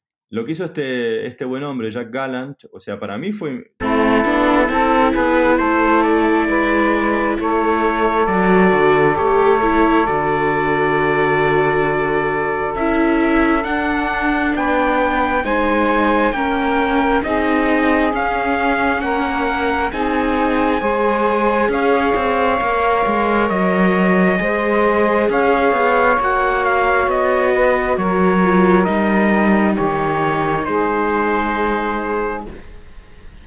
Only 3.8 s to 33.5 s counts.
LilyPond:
<<
  \new Staff \with { instrumentName = "trumpet" } { \time 4/4 \tempo 4 = 67 a'4. b'8 c''8 d''4. | cis''4 d''4 cis''4 d''4~ | d''2 e''4 fis''4 | g''4 gis''4 g''4 dis''4 |
f''4 fis''4 gis''2 | f''2 dis''2 | f''4 fis''8 f''8 dis''4 cis''4 | dis''4 cis''4 c''2 | }
  \new Staff \with { instrumentName = "saxophone" } { \time 4/4 e'4 a'8 gis'8 a'4 b'4 | a'1~ | a'1 | b'4 c''4 ais'4 gis'4~ |
gis'4 ais'4 gis'4 c''4 | cis''2. c''4 | cis''2~ cis''8 b'8 ais'4~ | ais'4 g'4 gis'2 | }
  \new Staff \with { instrumentName = "viola" } { \time 4/4 c'8 d'8 e'2.~ | e'4 fis'4 g'8 e'8 fis'4~ | fis'2 e'4 d'4~ | d'4 dis'4 cis'4 dis'4 |
cis'2 dis'4 gis'4~ | gis'4 ais'2 gis'4~ | gis'4 fis'2~ fis'8 f'8 | dis'1 | }
  \new Staff \with { instrumentName = "cello" } { \time 4/4 a8 b8 c'8 b8 a4 gis4 | a4 fis8 d8 a4 d4~ | d2 cis'4 d'4 | b4 gis4 ais4 c'4 |
cis'4 ais4 c'4 gis4 | cis'8 c'8 ais8 gis8 fis4 gis4 | cis'8 b8 ais4 b4 fis4 | g4 dis4 gis2 | }
>>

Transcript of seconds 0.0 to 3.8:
lo que hizo este, este buen hombre, Jack Gallant, o sea, para mí fue.